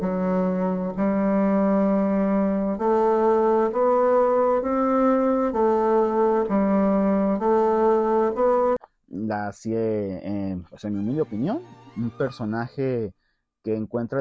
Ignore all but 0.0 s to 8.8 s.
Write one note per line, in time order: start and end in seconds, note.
0.00 0.92 F#3
0.97 2.78 G3
2.78 3.70 A3
3.72 4.61 B3
4.61 5.52 C4
5.52 6.44 A3
6.49 7.39 G3
7.39 8.31 A3
8.35 8.77 B3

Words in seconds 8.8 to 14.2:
La eh, pues, en mi humilde opinión, un personaje que encuentra